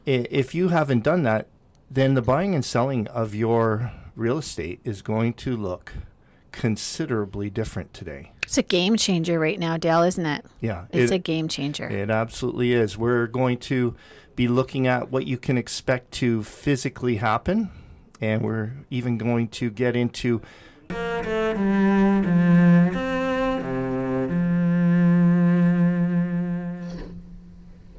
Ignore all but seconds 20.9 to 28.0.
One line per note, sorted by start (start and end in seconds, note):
20.90 21.24 A#3
21.24 21.55 A3
21.55 22.23 G3
22.25 22.93 F3
22.94 23.61 C4
23.61 24.28 C3
24.28 26.98 F3